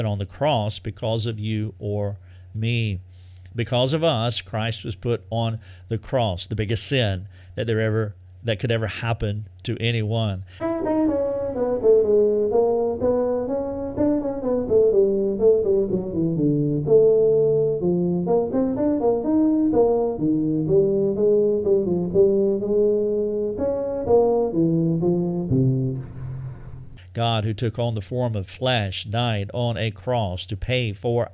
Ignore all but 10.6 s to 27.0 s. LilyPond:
\new Staff \with { instrumentName = "tuba" } { \time 4/4 \tempo 4 = 125 e'8 dis'8 cis'4 b8 a8 gis4 | ais4 b4 cis'4 d'8 cis'8 | b8 a8 g4 a8 g8 fis8 e8 | d4 a2 f4 |
ais8 c'8 d'8 ais8 dis'4 ais4 | dis4 g4 gis4 g8 f8 | g4 gis2 cis'4 | ais4 e4 f4 c4 | }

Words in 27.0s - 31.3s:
God, who took on the form of flesh, died on a cross to pay for